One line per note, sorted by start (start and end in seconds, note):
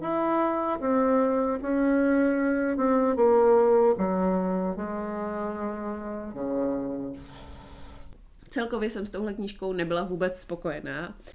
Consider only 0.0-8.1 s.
0.00 0.79 E4
0.80 1.59 C4
1.61 2.77 C#4
2.77 3.16 C4
3.16 3.95 A#3
3.97 4.76 F#3
4.76 6.33 G#3
6.33 7.12 C#3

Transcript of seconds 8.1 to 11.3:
celkově jsem s touhle knížkou nebyla vůbec spokojená.